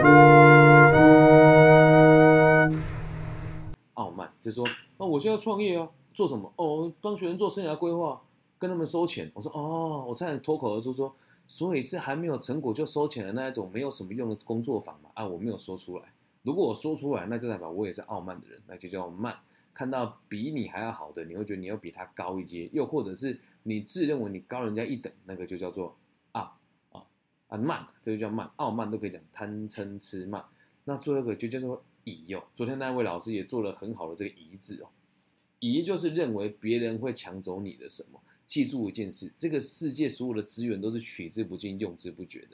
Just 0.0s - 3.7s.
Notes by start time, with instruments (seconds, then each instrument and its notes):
0.00 tuba D3, trombone F4, horn A#4, trumpet F5
0.91 tuba D#3, trombone D#4, trumpet F#5